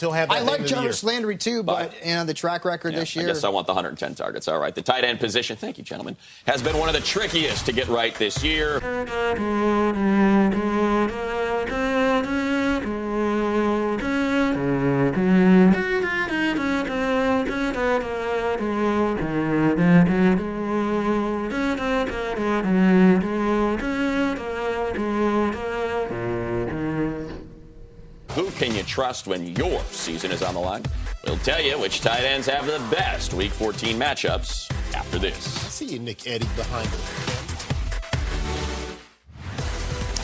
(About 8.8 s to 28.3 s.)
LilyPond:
\new Staff \with { instrumentName = "cello" } { \time 4/4 \tempo 4 = 104 b8 ais8 gis4 g4 gis4 | ais4 c'4 cis'4 gis4~ | gis4 cis'4 cis4 fis4 | fis'8 f'8 dis'8 cis'8 c'4 cis'8 b8 |
ais4 gis4 dis4 f8 fis8 | gis2 cis'8 c'8 ais8 gis8 | fis4 gis4 cis'4 ais4 | gis4 ais4 ais,4 dis4 | }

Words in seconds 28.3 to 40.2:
Who can you trust when your season is on the line? We'll tell you which tight ends have the best Week 14 matchups after this. I see you, Nick Eddie, behind him.